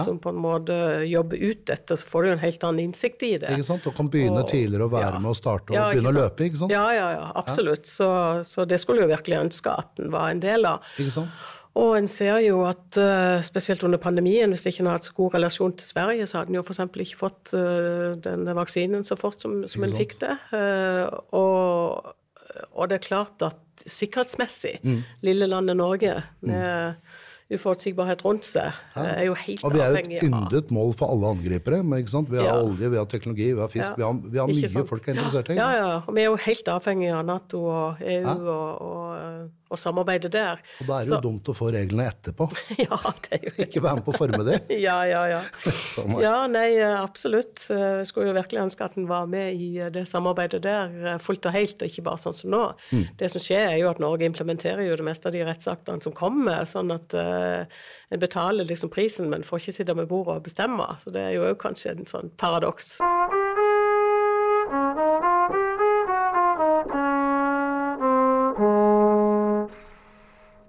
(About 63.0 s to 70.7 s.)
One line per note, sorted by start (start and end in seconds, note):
63.00 63.28 F4
63.30 63.56 G4
63.56 64.67 G#4
64.69 64.95 C#4
64.95 65.21 D#4
65.21 65.49 F4
65.52 65.78 G4
65.78 66.05 G#4
66.06 66.33 F#4
66.33 66.57 F4
66.57 66.85 D#4
66.92 67.98 C#4
67.98 68.54 C4
68.57 69.68 G#3